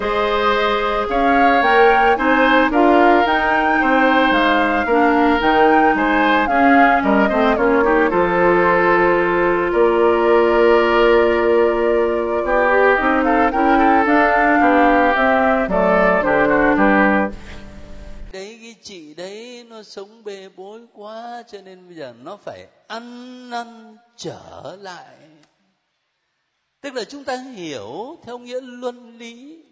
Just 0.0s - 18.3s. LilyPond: <<
  \new Staff \with { instrumentName = "flute" } { \time 4/4 \tempo 4 = 111 dis''2 f''4 g''4 | gis''4 f''4 g''2 | f''2 g''4 gis''4 | f''4 dis''4 cis''4 c''4~ |
c''2 d''2~ | d''1 | dis''8 f''8 g''4 f''2 | e''4 d''4 c''4 b'4 | }
  \new Staff \with { instrumentName = "oboe" } { \time 4/4 c''2 cis''2 | c''4 ais'2 c''4~ | c''4 ais'2 c''4 | gis'4 ais'8 c''8 f'8 g'8 a'4~ |
a'2 ais'2~ | ais'2. g'4~ | g'8 a'8 ais'8 a'4. g'4~ | g'4 a'4 g'8 fis'8 g'4 | }
  \new Staff \with { instrumentName = "clarinet" } { \time 4/4 gis'2. ais'4 | dis'4 f'4 dis'2~ | dis'4 d'4 dis'2 | cis'4. c'8 cis'8 dis'8 f'4~ |
f'1~ | f'2.~ f'8 g'8 | dis'4 e'4 d'2 | c'4 a4 d'2 | }
  \new Staff \with { instrumentName = "bassoon" } { \time 4/4 gis2 cis'4 ais4 | c'4 d'4 dis'4 c'4 | gis4 ais4 dis4 gis4 | cis'4 g8 a8 ais4 f4~ |
f2 ais2~ | ais2. b4 | c'4 cis'4 d'4 b4 | c'4 fis4 d4 g4 | }
>>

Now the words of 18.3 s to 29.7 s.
đấy, cái chị đấy, nó sống bê bối quá cho nên bây giờ nó phải ăn năn trở lại. Tức là chúng ta hiểu theo nghĩa luân lý,